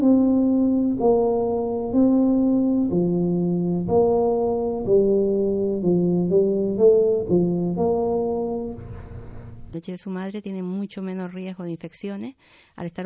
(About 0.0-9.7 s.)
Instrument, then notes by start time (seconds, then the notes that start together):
tuba
0.00 C4
0.99 A#3
1.93 C4
2.90 F3
3.88 A#3
4.86 G3
5.82 F3
6.29 G3
6.77 A3
7.28 F3
7.76 A#3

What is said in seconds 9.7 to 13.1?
leche de su madre tiene mucho menos riesgo de infecciones. Al estar